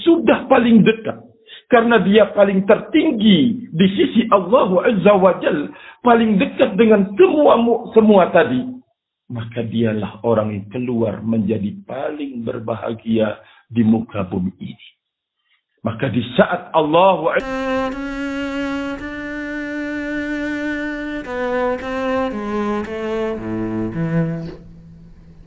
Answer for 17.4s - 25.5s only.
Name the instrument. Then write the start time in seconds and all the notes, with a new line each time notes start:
cello
17.40 C4
17.92 C#4
18.99 D4
21.25 B3
21.81 C4
22.31 G#3
22.85 A3
23.38 A2
23.94 E3